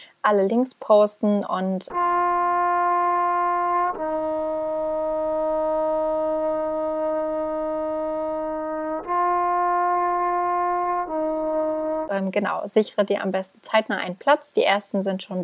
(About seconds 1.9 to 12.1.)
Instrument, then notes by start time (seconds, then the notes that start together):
trombone
1.90 F4
3.94 D#4
9.04 F4
11.07 D#4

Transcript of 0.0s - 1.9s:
alle Links posten und